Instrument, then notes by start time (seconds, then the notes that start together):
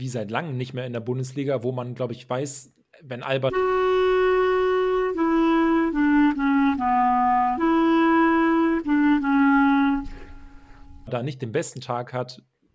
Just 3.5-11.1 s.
clarinet
3.50 F#4
5.14 E4
5.92 D4
6.34 C#4
6.76 B3
7.57 E4
8.85 D4
9.19 C#4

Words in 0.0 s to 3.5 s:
wie seit langem nicht mehr in der Bundesliga, wo man, glaube ich, weiß, wenn Alba